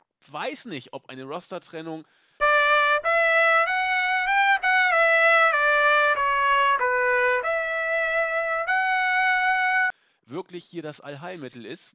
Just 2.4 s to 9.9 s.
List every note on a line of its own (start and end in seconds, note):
2.40 3.02 D5
3.04 3.66 E5
3.66 4.27 F#5
4.27 4.58 G5
4.62 4.91 F#5
4.91 5.52 E5
5.52 6.15 D5
6.15 6.78 C#5
6.79 7.42 B4
7.43 8.66 E5
8.66 9.90 F#5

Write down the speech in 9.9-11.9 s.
wirklich hier das Allheilmittel ist.